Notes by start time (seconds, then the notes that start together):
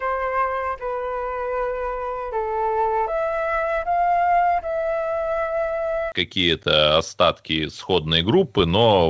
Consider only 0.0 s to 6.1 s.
0.00 C5
0.79 B4
2.31 A4
3.07 E5
3.84 F5
4.62 E5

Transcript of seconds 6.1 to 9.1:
какие-то остатки сходной группы, но